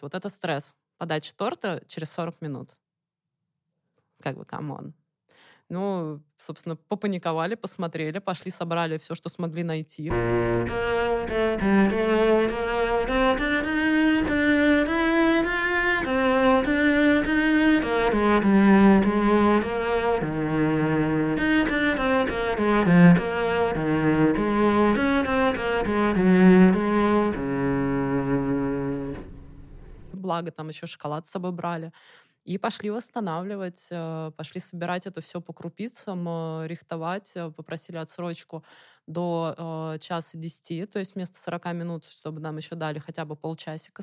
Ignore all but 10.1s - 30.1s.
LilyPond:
\new Staff \with { instrumentName = "cello" } { \time 4/4 \tempo 4 = 101 ais,4 ais4 a8 g8 a4 | ais4 c'8 d'8 dis'4 d'4 | e'4 f'4 c'4 d'4 | dis'4 ais8 gis8 g4 gis4 |
ais4 dis2 dis'8 d'8 | c'8 ais8 gis8 f8 ais4 dis4 | gis4 cis'8 c'8 ais8 gis8 fis4 | gis4 cis2. | }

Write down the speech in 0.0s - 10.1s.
Вот это стресс. Подача торта через 40 минут. Как бы, come on. Ну, собственно, попаниковали, посмотрели, пошли, собрали все, что смогли найти.